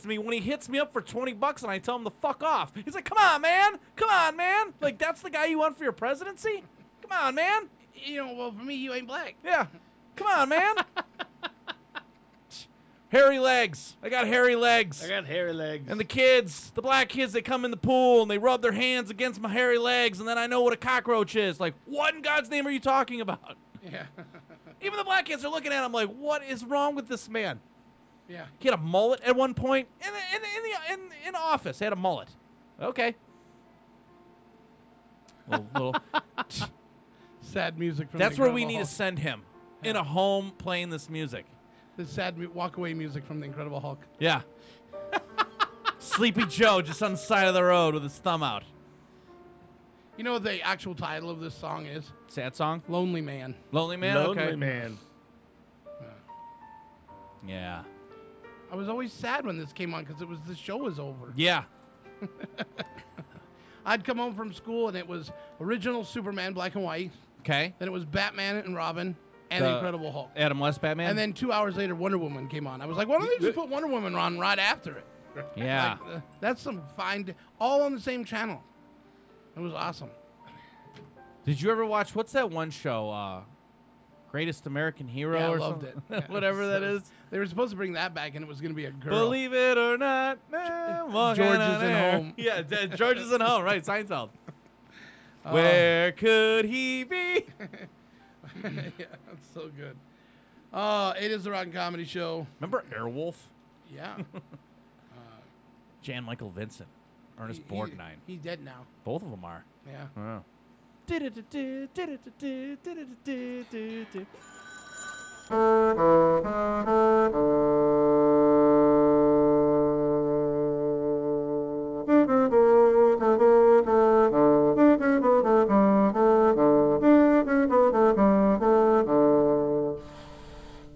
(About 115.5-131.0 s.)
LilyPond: \new Staff \with { instrumentName = "bassoon" } { \time 4/4 \tempo 4 = 133 a4 e4 gis4 a4 | d1~ | d1~ | d2~ d8 d'8 c'8 ais8~ |
ais4 a8 ais4 a4 d8~ | d8 d'8 cis'8 b8 a8 g4 a8~ | a8 d4 d'4 cis'8 b8 a8 | g4 a4 d2 | }